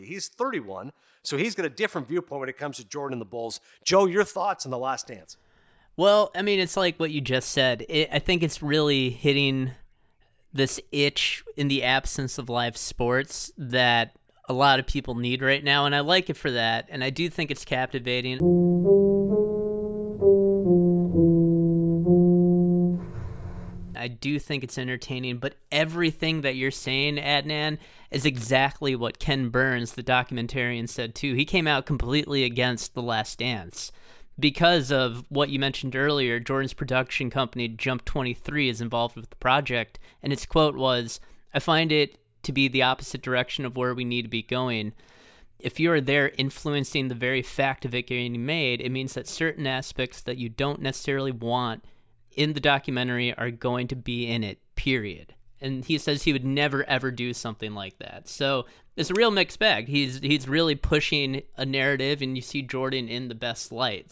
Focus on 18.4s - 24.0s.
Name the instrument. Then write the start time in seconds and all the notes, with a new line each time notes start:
tuba
18.40 F3
18.83 G3
19.28 G#3
20.20 G3
20.64 F3
21.14 E3
22.04 F3